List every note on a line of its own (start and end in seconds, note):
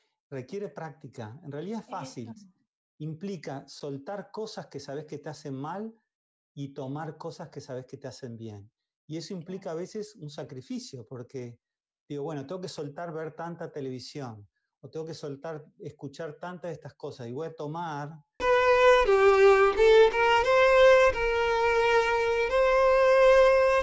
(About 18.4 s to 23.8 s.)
18.40 19.05 B4
19.05 19.73 G4
19.76 20.10 A4
20.11 20.44 A#4
20.44 21.12 C5
21.13 22.49 A#4
22.49 23.83 C5